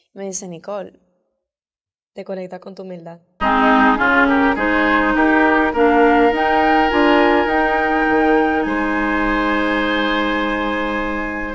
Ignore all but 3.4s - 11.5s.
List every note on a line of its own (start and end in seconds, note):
3.40 3.99 G#3
3.40 3.96 C4
3.40 3.97 D#4
3.40 4.27 G#4
3.96 4.56 C#3
3.96 4.54 C#4
3.96 4.27 F4
4.27 4.55 G4
4.27 4.56 A#4
4.55 5.14 G#3
4.55 5.73 D#4
4.55 5.13 G#4
4.55 5.15 C5
5.15 5.73 D#4
5.15 5.73 G4
5.15 5.74 A#4
5.73 6.31 A#3
5.73 6.32 D4
5.73 8.64 A#4
5.73 6.34 F5
6.31 6.90 D#4
6.31 6.89 D#4
6.31 6.90 G5
6.89 7.45 D4
6.89 7.48 F4
6.89 7.48 G#5
7.45 8.03 D#4
7.45 11.55 D#4
7.45 8.62 G5
8.09 8.65 D#3
8.62 11.55 G#3
8.62 11.55 C5
8.62 11.53 G#5